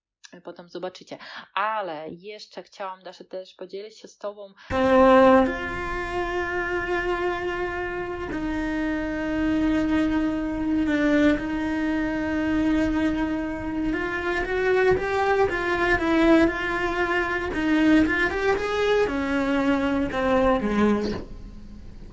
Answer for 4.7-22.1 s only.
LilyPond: \new Staff \with { instrumentName = "cello" } { \time 4/4 \tempo 4 = 117 c'4. f'2~ f'8~ | f'2. dis'4~ | dis'1 | d'4 dis'2.~ |
dis'2 f'4 fis'4 | g'4 f'4 e'4 f'4~ | f'4 dis'4 f'8 g'8 gis'4 | cis'2 c'4 gis4 | }